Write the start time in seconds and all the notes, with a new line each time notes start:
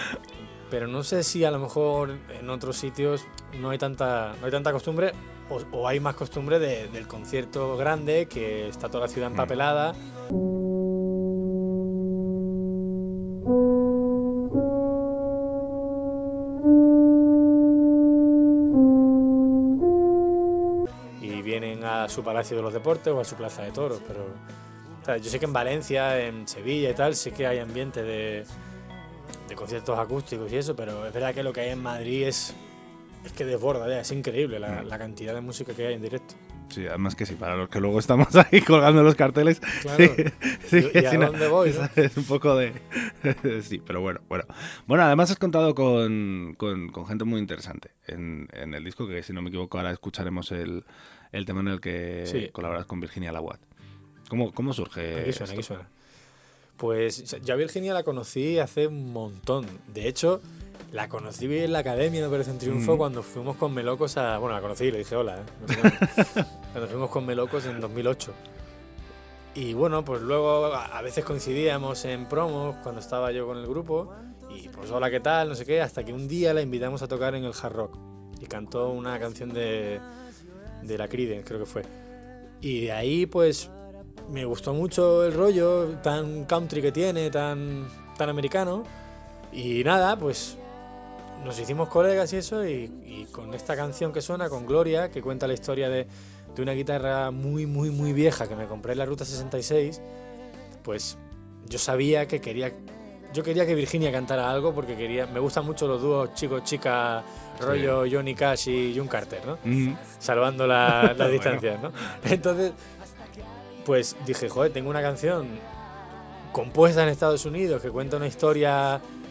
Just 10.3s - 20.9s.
10.30 F#3
13.45 B3
14.53 C#4
16.61 D4
18.73 C4
19.80 F4